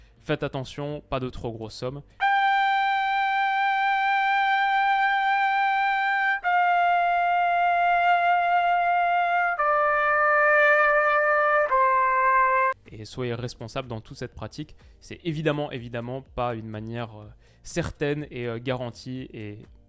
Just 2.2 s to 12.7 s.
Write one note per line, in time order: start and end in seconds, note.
2.20 6.41 G5
6.43 9.57 F5
9.57 11.68 D5
11.70 12.73 C5